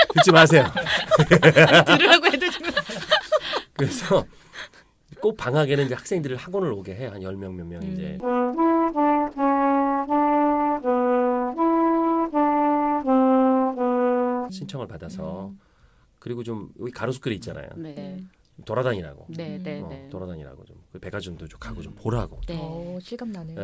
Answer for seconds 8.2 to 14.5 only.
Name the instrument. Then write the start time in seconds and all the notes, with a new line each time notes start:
saxophone
8.20 B3
8.54 E4
8.91 D4
9.33 C#4
10.05 D4
10.80 B3
11.53 E4
12.29 D4
13.02 C4
13.73 B3